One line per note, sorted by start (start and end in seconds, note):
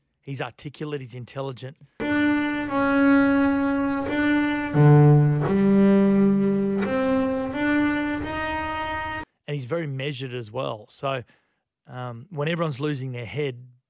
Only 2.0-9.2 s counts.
2.00 2.68 D4
2.68 4.06 C#4
4.08 4.74 D4
4.74 5.43 D3
5.46 6.84 G3
6.84 7.53 C4
7.53 8.22 D4
8.22 9.24 D#4